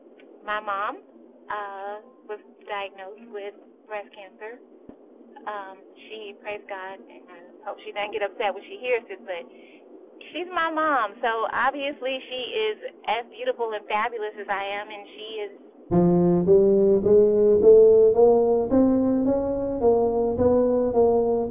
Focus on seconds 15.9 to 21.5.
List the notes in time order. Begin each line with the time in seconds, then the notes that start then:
15.90 F3
16.46 G3
17.03 G#3
17.62 A3
18.13 A#3
18.70 C4
19.25 C#4
19.80 A#3
20.37 B3
20.93 A#3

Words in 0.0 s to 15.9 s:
my mom uh, was diagnosed with breast cancer. Um, she, praise God, and I hope she doesn't get upset when she hears this, but she's my mom. So obviously she is as beautiful and fabulous as I am, and she is